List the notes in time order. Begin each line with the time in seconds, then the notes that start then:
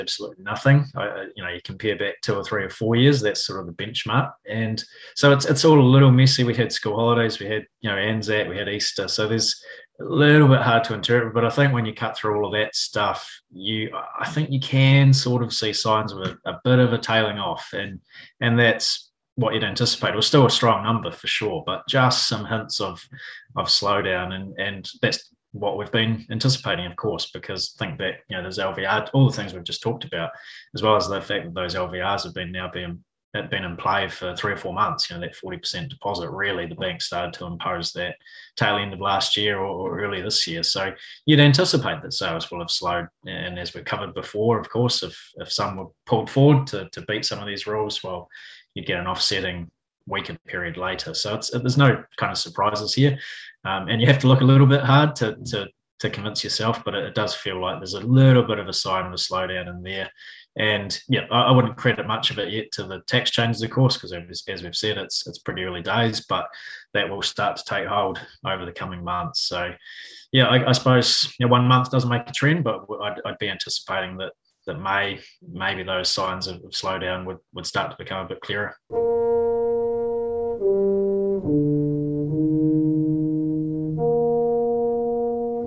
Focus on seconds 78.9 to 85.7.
78.92 A#3
80.59 G3
81.44 D3
82.28 D#3
83.97 A#3